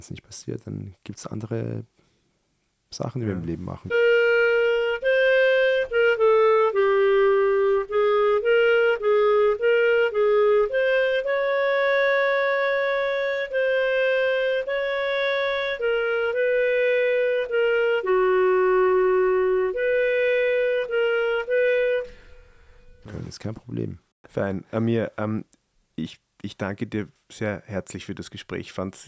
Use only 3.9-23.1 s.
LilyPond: \new Staff \with { instrumentName = "clarinet" } { \time 4/4 \tempo 4 = 106 ais'2 c''4. ais'8 | a'4 g'2 gis'4 | ais'4 gis'4 ais'4 gis'4 | c''4 cis''2.~ |
cis''4 c''2 cis''4~ | cis''4 ais'4 b'2 | ais'4 fis'2. | b'2 ais'4 b'4 | }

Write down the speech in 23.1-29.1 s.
können. Das ist kein Problem. Fein. Amir, ähm, ich, ich danke dir sehr herzlich für das Gespräch. Ich fand es